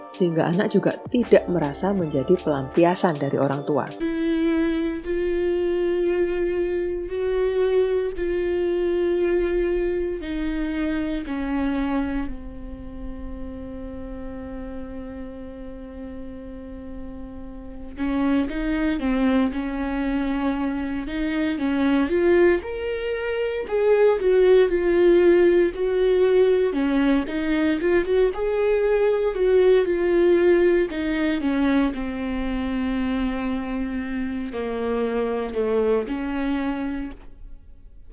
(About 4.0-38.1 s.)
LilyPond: \new Staff \with { instrumentName = "viola" } { \time 4/4 \tempo 4 = 58 e'4 f'2 fis'4 | f'2 dis'4 cis'4 | c'1~ | c'4. cis'8 dis'8 c'8 cis'4~ |
cis'8 dis'8 cis'8 f'8 ais'4 gis'8 fis'8 | f'4 fis'4 cis'8 dis'8 f'16 fis'16 gis'8~ | gis'8 fis'8 f'4 dis'8 cis'8 c'4~ | c'4. ais4 a8 cis'4 | }